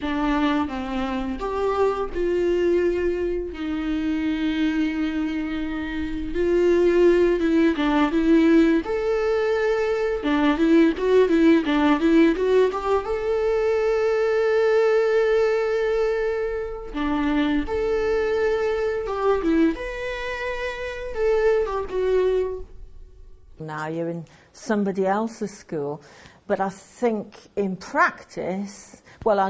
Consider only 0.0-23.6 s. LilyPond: \new Staff \with { instrumentName = "viola" } { \time 4/4 \tempo 4 = 85 d'4 c'4 g'4 f'4~ | f'4 dis'2.~ | dis'4 f'4. e'8 d'8 e'8~ | e'8 a'2 d'8 e'8 fis'8 |
e'8 d'8 e'8 fis'8 g'8 a'4.~ | a'1 | d'4 a'2 g'8 e'8 | b'2 a'8. g'16 fis'4 | }